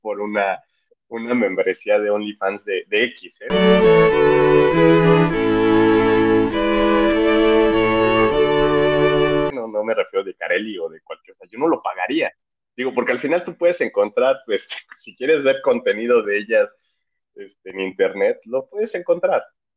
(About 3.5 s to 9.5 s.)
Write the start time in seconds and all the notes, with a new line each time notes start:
3.50 F#3 A3 A4 D5
3.82 E3 C#5
4.10 D3 F#4 B4
4.71 E3 E4 G#4
5.02 D4
5.29 A2 C#4 E4 A4
6.50 G#3 E4 B4 D5
7.11 A3 A4
7.71 A2 C#5
8.01 F#4
8.15 G4
8.30 D3 F#4 D5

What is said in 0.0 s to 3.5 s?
por una una membresía de OnlyFans de, de X, ¿eh?